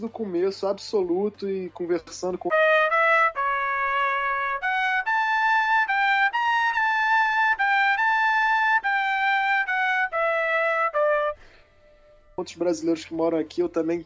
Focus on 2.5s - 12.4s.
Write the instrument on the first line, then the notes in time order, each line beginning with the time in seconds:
trumpet
2.50 D#5
2.90 E5
3.35 C#5
4.61 F#5
5.05 A5
5.87 G5
6.32 A#5
6.73 A5
7.58 G5
7.97 A5
8.82 G5
9.66 F#5
10.11 E5
10.93 D5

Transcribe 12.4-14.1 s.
outros brasileiros que moram aqui, eu também